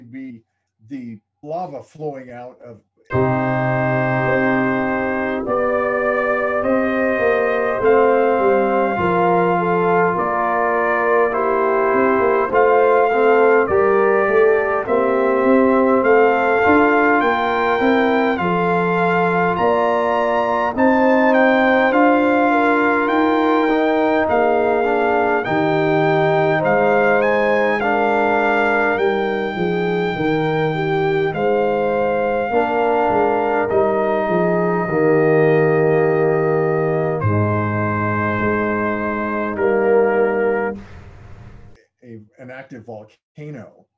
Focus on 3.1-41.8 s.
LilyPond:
<<
  \new Staff \with { instrumentName = "trumpet" } { \time 4/4 \tempo 4 = 51 c''2 d''4 dis''4 | f''2 d''4 c''4 | f''4 d''4 e''4 f''4 | g''4 f''4 ais''4 a''8 g''8 |
f''4 g''4 f''4 g''4 | f''8 gis''8 f''4 g''2 | f''2 dis''2~ | dis''4 c''2 ais'4 | }
  \new Staff \with { instrumentName = "horn" } { \time 4/4 g'2 d''4 c''4~ | c''4 ais'8 a'8 ais'4 g'4 | c''8 a'8 ais'8 a'8 g'4 a'4 | ais'4 a'4 d''4 c''4~ |
c''8 ais'4. gis'4 g'4 | c''4 ais'4. gis'8 ais'8 g'8 | c''4 ais'4. gis'8 g'4~ | g'4 dis'2. | }
  \new Staff \with { instrumentName = "trombone" } { \time 4/4 dis'2 g'2 | c'4 f'2 e'4 | f'8 c'8 g'4 c'4. f'8~ | f'8 e'8 f'2 dis'4 |
f'4. dis'4 d'8 dis'4~ | dis'4 d'4 dis'2~ | dis'4 d'4 dis'4 ais4~ | ais4 gis2 ais4 | }
  \new Staff \with { instrumentName = "tuba" } { \time 4/4 c4 c'4 b4 c'8 ais8 | a8 g8 f4 ais4. c'16 ais16 | a4 g8 a8 ais8 c'8 a8 d'8 | ais8 c'8 f4 ais4 c'4 |
d'4 dis'4 ais4 dis4 | gis2 g8 f8 dis4 | gis4 ais8 gis8 g8 f8 dis4~ | dis4 gis,4 gis4 g4 | }
>>